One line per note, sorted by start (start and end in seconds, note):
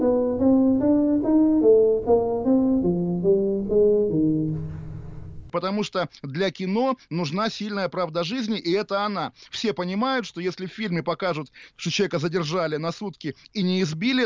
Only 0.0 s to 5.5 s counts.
0.00 0.39 B3
0.39 0.79 C4
0.80 1.21 D4
1.24 1.61 D#4
1.61 2.02 A3
2.06 2.44 A#3
2.44 2.82 C4
2.82 3.23 F3
3.23 3.63 G3
3.69 4.09 G#3
4.09 4.50 D#3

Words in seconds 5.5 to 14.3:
Потому что для кино нужна сильная правда жизни, и это она. Все понимают, что если в фильме покажут, что человека задержали на сутки и не избили,